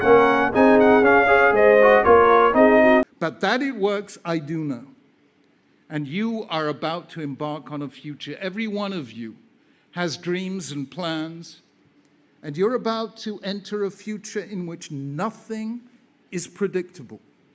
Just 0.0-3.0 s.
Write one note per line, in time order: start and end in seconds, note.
0.00 0.53 A#3
0.00 0.52 C#4
0.00 0.50 A#4
0.00 0.50 F#5
0.50 1.01 C4
0.50 1.02 D#4
0.50 1.26 G#4
0.50 0.79 G#5
0.79 1.04 F#5
1.01 1.51 C#4
1.01 1.27 C#4
1.01 1.54 F5
1.26 1.77 G#4
1.26 1.51 C#5
1.51 2.02 G#3
1.51 2.04 C5
1.51 2.03 D#5
1.81 2.04 F#4
2.03 2.53 A#3
2.03 2.52 F4
2.03 2.54 A#4
2.03 2.54 C#5
2.52 3.03 C4
2.52 3.03 D#4
2.52 2.82 G#4
2.52 3.03 D#5
2.82 3.03 F#4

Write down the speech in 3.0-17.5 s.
But that it works, I do know. And you are about to embark on a future. Every one of you has dreams and plans. And you're about to enter a future in which nothing is predictable.